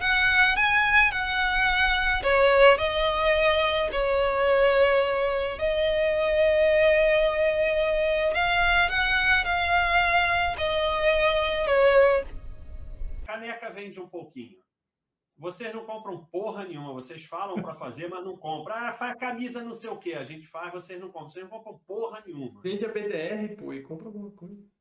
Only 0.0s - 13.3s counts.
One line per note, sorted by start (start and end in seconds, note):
0.00 0.56 F#5
0.56 1.11 G#5
1.11 2.22 F#5
2.23 2.77 C#5
2.77 3.88 D#5
3.91 5.58 C#5
5.58 8.34 D#5
8.34 8.89 F5
8.89 9.44 F#5
9.44 10.55 F5
10.57 11.67 D#5
11.67 12.22 C#5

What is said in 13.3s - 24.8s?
Caneca vende um pouquinho. Vocês não compram porra nenhuma. Vocês falam para fazer, mas não compram. Ah, faz camisa não sei o que. A gente faz, vocês não compram. Vocês não compram porra nenhuma. Vende a BDR, pô, e compra alguma coisa.